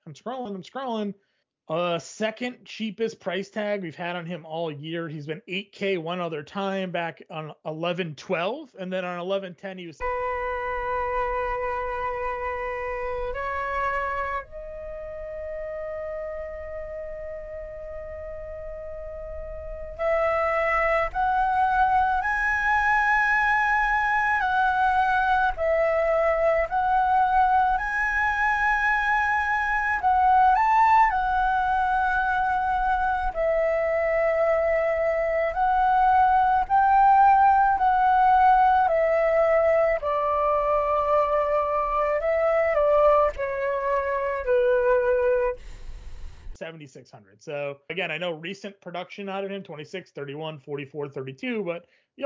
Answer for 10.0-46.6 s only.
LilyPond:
\new Staff \with { instrumentName = "flute" } { \time 4/4 \tempo 4 = 54 b'2. cis''4 | dis''1~ | dis''4 e''4 fis''4 gis''4~ | gis''4 fis''4 e''4 fis''4 |
gis''2 fis''8 a''8 fis''4~ | fis''4 e''2 fis''4 | g''4 fis''4 e''4 d''4~ | d''4 e''8 d''8 cis''4 b'4 | }